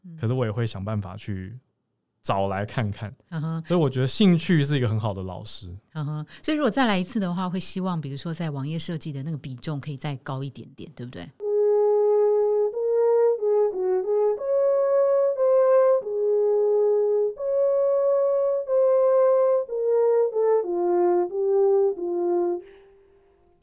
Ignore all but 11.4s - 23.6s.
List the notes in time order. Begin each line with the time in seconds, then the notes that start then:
11.40 G#4
12.72 A#4
13.38 G#4
13.72 F#4
14.03 G#4
14.37 C#5
15.36 C5
16.02 G#4
17.36 C#5
18.66 C5
19.68 A#4
20.32 A4
20.63 F4
21.29 G4
21.96 F4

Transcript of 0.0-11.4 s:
可是我也会想办法去找来看看。所以我觉得兴趣是一个很好的老师。所以如果再来一次的话，会希望比如说在网页设计的那个比重可以再高一点点，对不对？